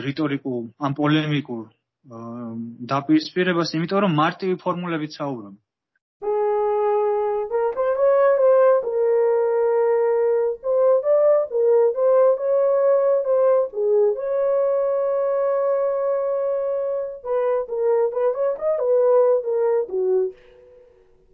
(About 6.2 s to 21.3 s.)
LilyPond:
\new Staff \with { instrumentName = "horn" } { \time 4/4 \tempo 4 = 136 gis'2. ais'8 c''8 | cis''4 c''4 ais'2~ | ais'2 c''4 d''4 | ais'4 c''4 cis''2 |
c''4 gis'4 cis''2~ | cis''1~ | cis''4 b'4 ais'4 b'8 cis''8 | dis''8 b'4. ais'4 fis'4 | }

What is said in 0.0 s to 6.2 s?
რიტორიკულ, ამ პოლემიკურ დაპირისპირებას, იმიტომ რომ მარტივი ფორმულებით საუბრობენ.